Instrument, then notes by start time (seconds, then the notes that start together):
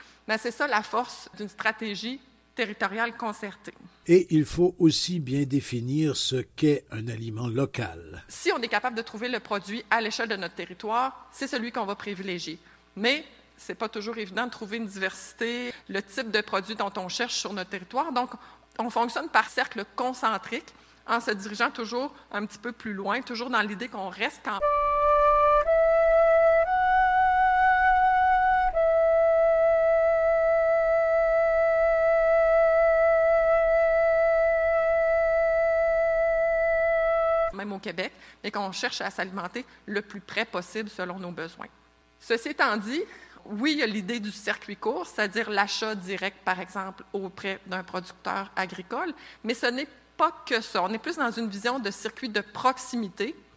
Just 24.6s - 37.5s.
flute
24.60 D5
25.64 E5
26.64 F#5
28.72 E5